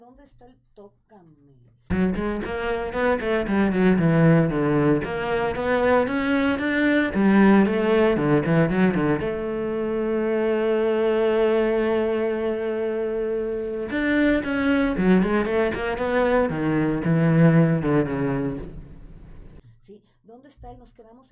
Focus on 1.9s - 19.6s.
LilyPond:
\new Staff \with { instrumentName = "cello" } { \time 4/4 \tempo 4 = 115 fis8 gis8 ais4 b8 a8 g8 fis8 | e4 d4 ais4 b4 | cis'4 d'4 g4 a4 | d8 e8 fis8 d8 a2~ |
a1~ | a2. d'4 | cis'4 fis8 gis8 a8 ais8 b4 | dis4 e4. d8 cis4 | }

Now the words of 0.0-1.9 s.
¿Dónde está el tócame?